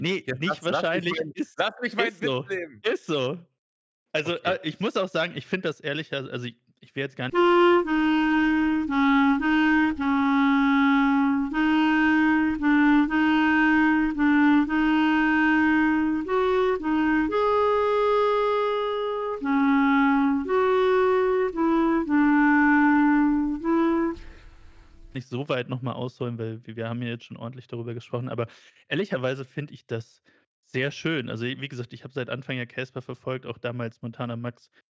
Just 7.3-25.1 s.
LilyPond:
\new Staff \with { instrumentName = "clarinet" } { \time 4/4 \tempo 4 = 114 f'4 dis'2 cis'4 | dis'4 cis'2. | dis'2 d'4 dis'4~ | dis'4 d'4 dis'2~ |
dis'4 fis'4 dis'4 gis'4~ | gis'2. cis'4~ | cis'4 fis'2 e'4 | d'2. e'4 | }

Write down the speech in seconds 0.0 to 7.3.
Ne, Jetzt nicht lass lass mich wahrscheinlich, ist lass mich meinen ist Witz so. Ist so. Also, Okay. äh, ich muss auch sagen, ich finde das ehrlicher also, ich ich will jetzt gar